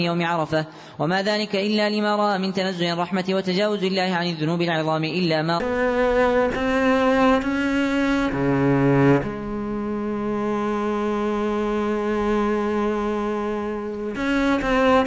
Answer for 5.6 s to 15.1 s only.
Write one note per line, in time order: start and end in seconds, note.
5.60 6.50 B3
6.54 7.42 C4
7.42 8.31 C#4
8.32 9.21 C#3
9.23 14.15 G#3
14.15 14.60 C#4
14.61 15.06 C4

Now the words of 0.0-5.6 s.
يوم عرفة وما ذلك إلا لما رأى من تنزه الرحمة وتجاوز الله عن الذنوب العظام إلا ما